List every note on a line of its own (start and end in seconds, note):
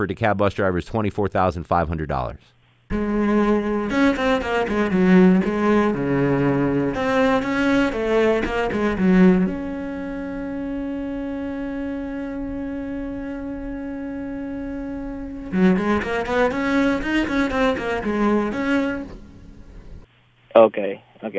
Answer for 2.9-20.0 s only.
2.90 3.90 G#3
3.90 4.15 C#4
4.16 4.41 C4
4.41 4.66 A#3
4.68 4.90 G#3
4.90 5.41 F#3
5.44 5.93 G#3
5.93 6.94 C#3
6.95 7.42 C4
7.42 7.92 C#4
7.92 8.43 A3
8.44 8.70 A#3
8.71 8.97 G#3
8.98 9.46 F#3
9.46 15.51 C#4
15.52 15.76 F#3
15.76 16.02 G#3
16.02 16.26 A#3
16.26 16.51 B3
16.51 17.01 C#4
17.02 17.27 D#4
17.27 17.51 C#4
17.51 17.76 C4
17.77 18.02 A#3
18.03 18.52 G#3
18.52 19.03 C#4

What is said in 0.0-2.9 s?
a DeKalb bus driver is twenty four thousand five hundred dollars.